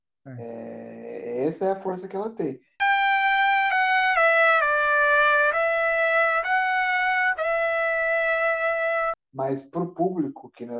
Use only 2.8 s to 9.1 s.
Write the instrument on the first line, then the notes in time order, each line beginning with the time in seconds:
trumpet
2.80 G5
3.70 F#5
4.16 E5
4.61 D5
5.52 E5
6.43 F#5
7.37 E5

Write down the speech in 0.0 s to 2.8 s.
É, essa é a força que ela tem.